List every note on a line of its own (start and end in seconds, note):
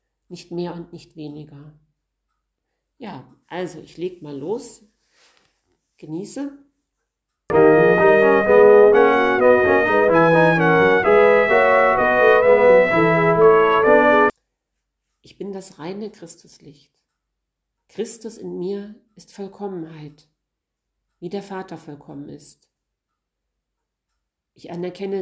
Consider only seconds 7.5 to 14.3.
7.50 7.75 D#3
7.50 7.97 A#3
7.50 7.76 G4
7.50 8.93 D#5
7.75 7.98 F3
7.75 7.99 G#4
7.98 8.45 G3
7.98 8.21 D#4
7.98 8.44 A#4
8.21 8.44 C#4
8.44 8.92 G#3
8.44 8.92 B3
8.44 9.14 G#4
8.92 9.38 A#3
8.92 9.40 C#4
8.92 9.40 F#5
9.15 9.85 F#4
9.38 9.61 B3
9.38 9.63 B3
9.38 10.10 D#5
9.64 9.87 A#3
9.64 9.84 C#4
9.84 10.09 G#3
9.84 10.07 D#4
9.84 10.56 B4
10.08 10.79 E3
10.08 10.31 E4
10.08 10.59 G#5
10.33 10.56 D#4
10.56 11.03 C#4
10.56 11.03 A#4
10.56 11.04 F#5
10.79 11.02 F#3
11.03 11.48 G#3
11.03 11.49 G#4
11.03 11.48 B4
11.03 11.97 E5
11.48 11.95 A#3
11.48 12.43 F#4
11.48 11.94 C#5
11.94 12.19 B3
11.94 12.88 B4
11.94 12.42 D#5
12.19 12.43 A3
12.42 12.66 G#3
12.42 12.90 B3
12.42 13.35 E5
12.66 12.90 F#3
12.90 13.36 E3
12.90 13.84 E4
12.90 13.14 A4
13.14 13.36 G#4
13.36 13.83 A3
13.36 14.06 A4
13.36 13.83 C#5
13.83 14.30 B3
13.83 14.30 D4
13.83 14.30 D5
14.08 14.30 G#4